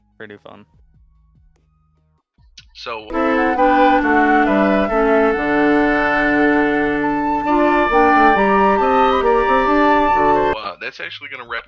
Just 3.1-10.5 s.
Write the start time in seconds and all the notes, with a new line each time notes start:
3.10 C4 E4 A4 E5
3.36 F#5
3.55 B3 D4 B4 G5
4.01 A3 F#4 F#5
4.45 G3 B4 E5
4.88 A3 C#4 A4
5.32 D3 D4 F#5
7.01 A5
7.43 D4 F4 D5
7.90 A#3 D4 G5
8.14 A3
8.34 G3 G4 A#5
8.77 C4 D#5 A5
9.10 B5
9.21 A#3 D5 A#5
9.48 C4
9.66 D4 A5
10.11 D3 F#4
10.34 C5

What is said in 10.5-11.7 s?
uh, that's actually going to wrap